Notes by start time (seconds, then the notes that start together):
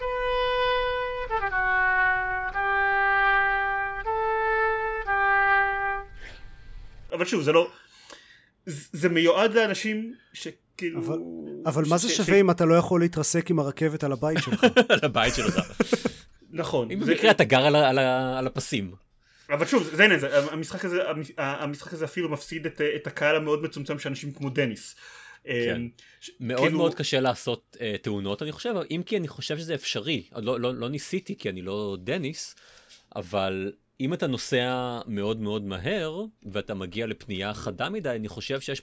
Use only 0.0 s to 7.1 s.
0.00 B4
1.29 A4
1.40 G4
1.50 F#4
2.53 G4
4.04 A4
5.05 G4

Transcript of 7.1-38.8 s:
אבל שוב זה לא... זה מיועד לאנשים שכאילו... אבל, אבל מה זה שווה אם אתה לא יכול להתרסק עם הרכבת על הבית שלך? על הבית שלך. נכון. אם במקרה אתה גר על הפסים. אבל שוב זה העניין, המשחק הזה, המשחק הזה אפילו מפסיד את, את הקהל המאוד מצומצם של אנשים כמו דניס. כן. אמ, מאוד כאילו... מאוד קשה לעשות uh, תאונות אני חושב אם כי אני חושב שזה אפשרי לא, לא, לא ניסיתי כי אני לא דניס אבל אם אתה נוסע מאוד מאוד מהר ואתה מגיע לפנייה חדה מדי אני חושב שיש